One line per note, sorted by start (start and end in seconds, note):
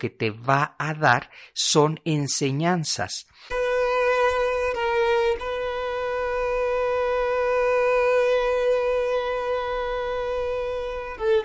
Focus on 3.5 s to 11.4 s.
3.50 4.73 B4
4.74 5.36 A#4
5.39 11.17 B4
11.17 11.44 A4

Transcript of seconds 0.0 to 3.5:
que te va a dar son enseñanzas,